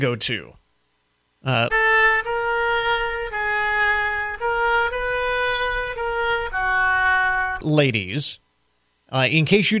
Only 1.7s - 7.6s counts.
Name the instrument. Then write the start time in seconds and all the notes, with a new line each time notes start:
oboe
1.70 A4
2.25 A#4
3.31 G#4
4.40 A#4
4.91 B4
5.96 A#4
6.52 F#4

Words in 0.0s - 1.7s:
go to, uh,